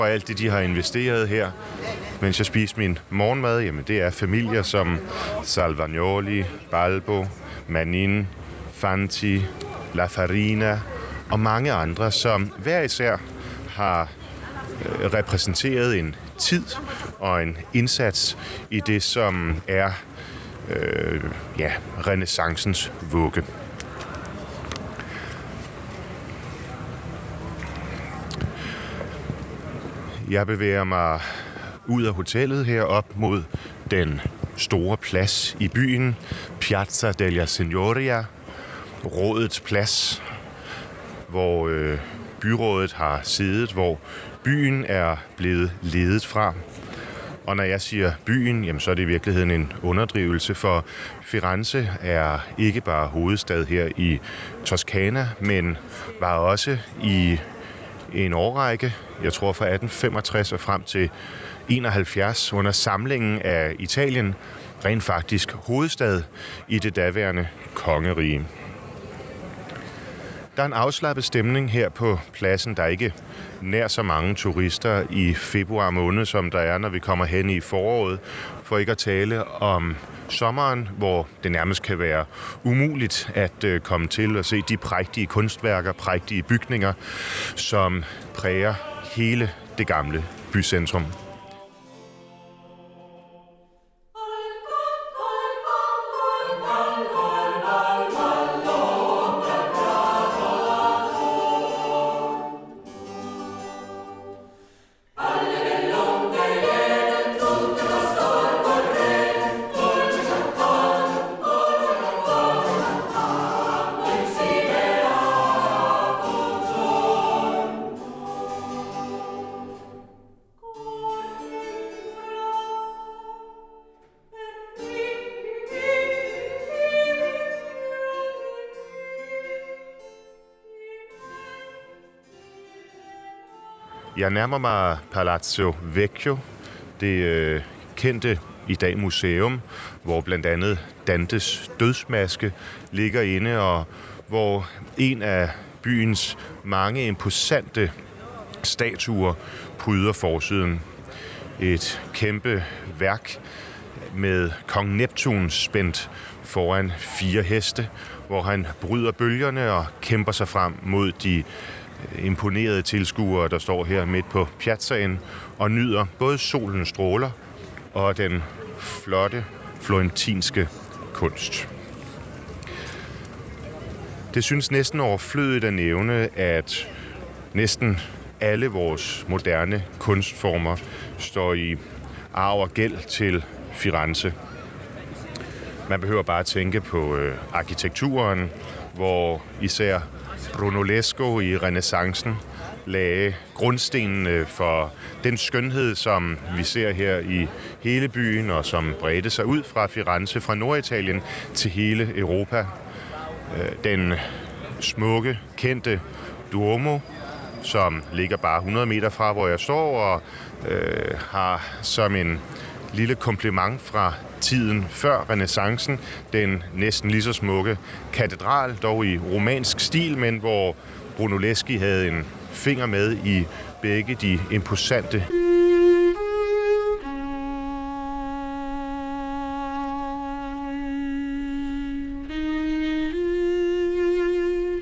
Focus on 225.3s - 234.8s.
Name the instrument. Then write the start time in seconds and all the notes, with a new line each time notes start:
viola
225.30 F4
226.15 G#4
227.02 C#4
232.29 D#4
233.12 F4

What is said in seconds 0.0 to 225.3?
alt det, de har investeret her, mens jeg spiste min morgenmad, jamen det er familier som Salvagnoli, Balbo, Manin, Fanti, La Farina og mange andre, som hver især har øh, repræsenteret en tid og en indsats i det, som er øh, ja, renaissancens vugge. Jeg bevæger mig ud af hotellet her op mod den store plads i byen, Piazza della Signoria, rådets plads, hvor øh, byrådet har siddet, hvor byen er blevet ledet fra. Og når jeg siger byen, jamen så er det i virkeligheden en underdrivelse, for Firenze er ikke bare hovedstad her i Toskana, men var også i en årrække, jeg tror fra 1865 og frem til 71, under samlingen af Italien, rent faktisk hovedstad i det daværende kongerige. Der er en afslappet stemning her på pladsen. Der er ikke nær så mange turister i februar måned, som der er, når vi kommer hen i foråret, for ikke at tale om sommeren, hvor det nærmest kan være umuligt at øh, komme til og se de prægtige kunstværker, prægtige bygninger, som præger hele det gamle bycentrum. Jeg nærmer mig Palazzo Vecchio, det øh, kendte i dag museum, hvor blandt andet Dantes dødsmaske ligger inde, og hvor en af byens mange imposante statuer pryder forsiden. Et kæmpe værk med kong Neptun spændt foran fire heste, hvor han bryder bølgerne og kæmper sig frem mod de imponerede tilskuere, der står her midt på piazzaen og nyder både solens stråler og den flotte florentinske kunst. Det synes næsten overflødigt at nævne, at næsten alle vores moderne kunstformer står i arv og gæld til Firenze. Man behøver bare at tænke på øh, arkitekturen, hvor især Brunolesco i renaissancen lagde grundstenene øh, for den skønhed, som vi ser her i hele byen, og som bredte sig ud fra Firenze, fra Norditalien til hele Europa. Øh, den smukke, kendte Duomo, som ligger bare 100 meter fra, hvor jeg står, og øh, har som en lille kompliment fra tiden før renaissancen, den næsten lige så smukke katedral, dog i romansk stil, men hvor Brunelleschi havde en finger med i begge de imposante